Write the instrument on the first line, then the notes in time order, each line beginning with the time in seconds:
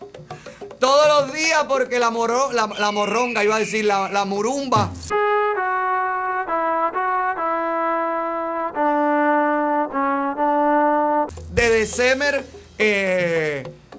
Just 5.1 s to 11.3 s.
trombone
5.10 G#4
5.56 F#4
6.47 E4
6.94 F#4
7.36 E4
8.74 D4
9.92 C#4
10.36 D4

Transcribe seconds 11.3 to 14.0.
de December eh,